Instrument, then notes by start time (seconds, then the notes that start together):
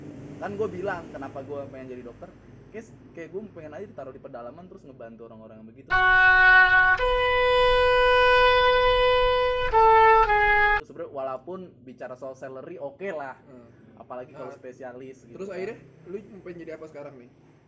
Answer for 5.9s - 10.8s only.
oboe
5.90 F#4
6.99 B4
9.72 A4
10.26 G#4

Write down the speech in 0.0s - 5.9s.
Kan gue bilang kenapa gue pengen jadi dokter? Kayak kayak gue pengen aja ditaruh di pedalaman terus ngebantu orang-orang yang begitu.